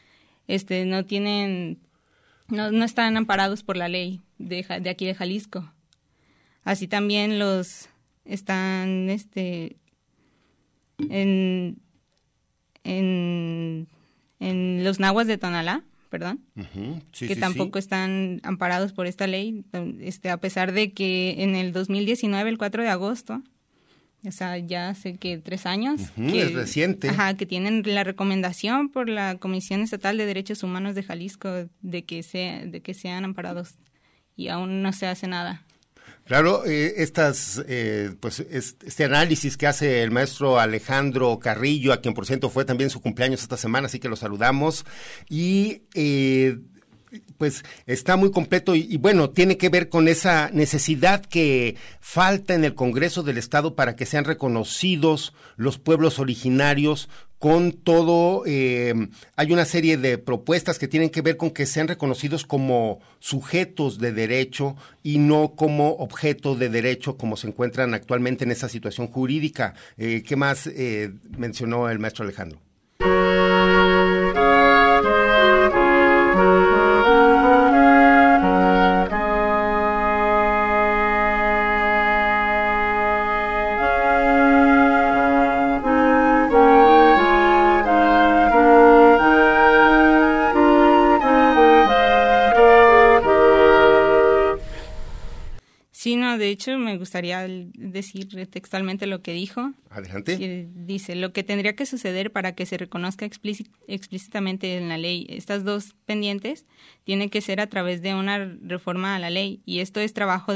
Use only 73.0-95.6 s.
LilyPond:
<<
  \new Staff \with { instrumentName = "flute" } { \time 4/4 \tempo 4 = 89 cis''2 f''4 dis''4 | cis''2 fis''4 f''4 | fis''4 dis''2.~ | dis''1 |
f''2. gis''4 | g''4 gis''4 f''2 | g''4. gis''8 ais''4 gis''8 g''8 | f''2 dis''2 | }
  \new Staff \with { instrumentName = "oboe" } { \time 4/4 ais'2 cis''4 c''4 | gis'4 ais'2 gis'4 | ais'4 gis'2.~ | gis'1~ |
gis'1 | cis''2 c''4 ais'4~ | ais'2. dis''4~ | dis''4 d''4 ais'2 | }
  \new Staff \with { instrumentName = "clarinet" } { \time 4/4 fis'2 gis'4. fis'8 | f'4 fis'4 cis'2~ | cis'4 c'2.~ | c'1 |
cis'2. dis'4 | cis'8 dis'8 f'4 dis'4 d'4 | dis'2 f'4 dis'4 | c''4 ais'8 gis'8 g'2 | }
  \new Staff \with { instrumentName = "bassoon" } { \time 4/4 fis2 cis4 gis4 | cis4 fis8 gis8 ais8 b8 cis'4 | fis4 gis2.~ | gis1 |
cis'2 cis4 c'4 | ais4 gis2 ais4 | dis4 dis'4 d'4 c'8 ais8 | gis4 ais4 dis2 | }
>>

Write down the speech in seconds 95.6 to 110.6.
Sí, no, de hecho me gustaría decir textualmente lo que dijo. Adelante. dice, lo que tendría que suceder para que se reconozca explícitamente en la ley estas dos pendientes tiene que ser a través de una reforma a la ley y esto es trabajo